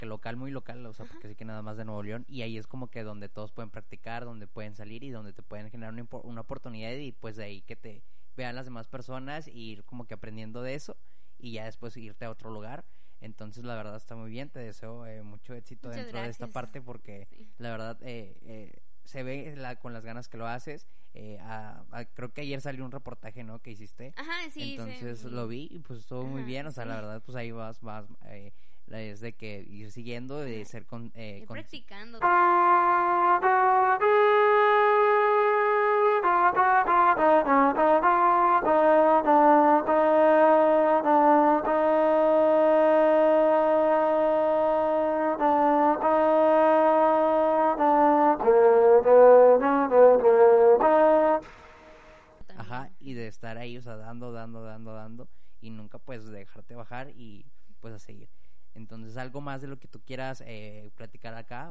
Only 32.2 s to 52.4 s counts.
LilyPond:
\new Staff \with { instrumentName = "trombone" } { \time 4/4 \tempo 4 = 100 f'2 fis'4 gis'4~ | gis'2~ gis'8. f'8 fis'8 f'16~ | f'16 dis'8 cis'8 dis'8 f'4 dis'4 d'16~ | d'8. dis'2 d'4 dis'16~ |
dis'1~ | dis'2 d'4 dis'4~ | dis'2 d'4 ais4 | b4 cis'8 b8 ais4 dis'4 | }